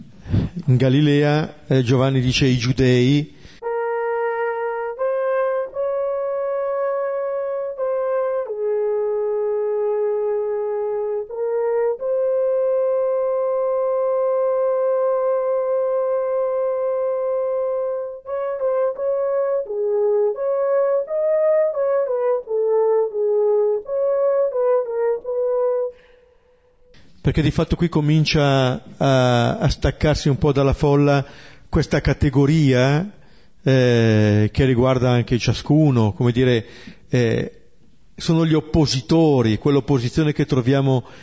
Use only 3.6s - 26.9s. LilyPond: \new Staff \with { instrumentName = "horn" } { \time 4/4 \tempo 4 = 86 ais'2 c''4 cis''4~ | cis''2 c''4 gis'4~ | gis'2. ais'4 | c''1~ |
c''1~ | c''4 cis''8 c''8 cis''4 gis'4 | cis''4 dis''4 cis''8 b'8 a'4 | gis'4 cis''4 b'8 ais'8 b'4 | }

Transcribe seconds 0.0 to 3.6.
in Galilea eh, Giovanni dice i giudei,